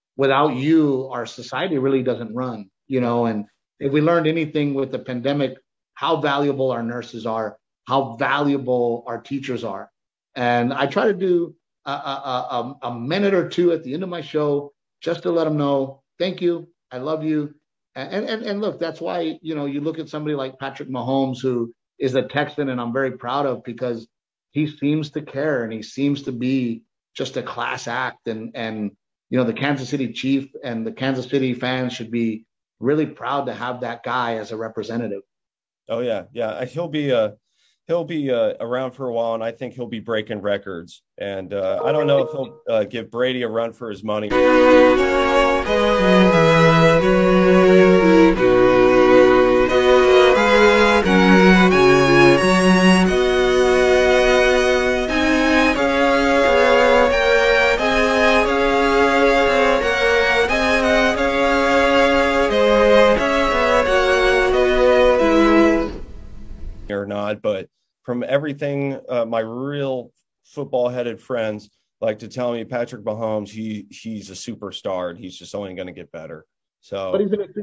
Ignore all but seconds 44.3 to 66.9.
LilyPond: <<
  \new Staff \with { instrumentName = "violin" } { \time 4/4 \tempo 4 = 89 b'4 cis''4 dis''4 e''4 | cis''2 b'2 | dis''4 f''4 fis''4 gis''4 | ais''4 fis''2. |
gis''4 f''2 g''4 | gis''4 f''2 fis''4 | gis''8 fis''8 f''2 dis''4 | e''4 fis''4 dis''4 e''4 | }
  \new Staff \with { instrumentName = "violin" } { \time 4/4 fis'2 b'2~ | b'4 ais'4 fis'2 | b'2 ais'8. b'16 cis''4~ | cis''4 dis''2.~ |
dis''4 cis''2. | dis''4 cis''2. | dis''4 cis''2 c''4 | cis''2 b'2 | }
  \new Staff \with { instrumentName = "viola" } { \time 4/4 dis'4 cis'4 gis'2 | fis'4. e'8 dis'2 | fis'4 gis'4 cis'8 fis'4 f'8 | fis'1 |
dis'4 gis'2 ais'4 | gis'2. ais'4 | gis'1~ | gis'4 fis'2 e'4 | }
  \new Staff \with { instrumentName = "cello" } { \time 4/4 b4 ais4 gis8 fis8 e4 | fis2 b,2 | b8 ais8 gis4 fis4 cis4 | fis4 b2. |
c'4 cis'4 b4 ais4 | c'4 cis'4. c'8 ais4 | c'4 cis'2 gis4 | cis'8 b8 ais4 b4 gis4 | }
>>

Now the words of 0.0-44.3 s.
without you, our society really doesn't run, you know. And if we learned anything with the pandemic, how valuable our nurses are, how valuable our teachers are. And I try to do a, a, a, a minute or two at the end of my show just to let them know, thank you, I love you, and, and, and look, that's why, you know, you look at somebody like Patrick Mahomes, who is a Texan and I'm very proud of because he seems to care and he seems to be just a class act. And, and, you know, the Kansas City Chief and the Kansas City fans should be really proud to have that guy as a representative. Oh yeah. Yeah. He'll be, uh, he'll be uh, around for a while, and I think he'll be breaking records. And uh, I don't know if he'll uh, give Brady a run for his money